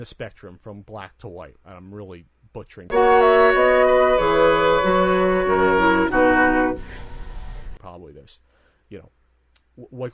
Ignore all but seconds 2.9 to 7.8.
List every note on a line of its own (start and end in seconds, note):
2.90 3.53 A#3
2.90 4.17 F#4
2.90 3.86 C#5
2.90 3.20 F#5
3.20 3.52 E5
3.53 4.17 B3
3.53 4.18 D#5
3.86 5.45 B4
4.17 4.82 E3
4.17 4.81 G#4
4.17 6.09 C#5
4.82 5.45 F#3
4.82 5.77 F#4
5.45 6.08 F#2
5.45 6.10 A#4
5.77 6.09 E4
6.09 6.74 B2
6.09 6.73 D#4
6.09 6.74 F#4
6.09 6.77 B4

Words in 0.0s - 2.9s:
the spectrum from black to white. And I'm really butchering